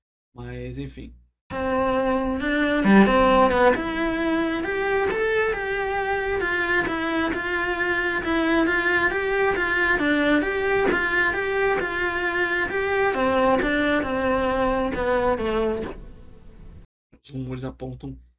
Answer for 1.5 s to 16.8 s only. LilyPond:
\new Staff \with { instrumentName = "cello" } { \time 4/4 \tempo 4 = 134 c'2 d'4 g8 c'8~ | c'8 b8 e'2 g'4 | a'4 g'2 f'4 | e'4 f'2 e'4 |
f'4 g'4 f'4 d'4 | g'4 f'4 g'4 f'4~ | f'4 g'4 c'4 d'4 | c'2 b4 a4 | }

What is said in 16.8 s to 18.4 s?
os rumores apontam